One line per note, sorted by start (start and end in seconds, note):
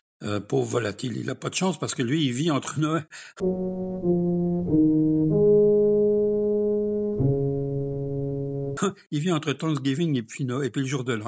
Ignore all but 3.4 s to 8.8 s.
3.40 4.03 F#3
4.03 4.66 F3
4.68 5.29 D#3
5.29 7.19 G#3
7.19 8.77 C#3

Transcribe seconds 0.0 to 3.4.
Euh, pauvre volatile, il a pas de chance parce que lui, il vit entre Noël,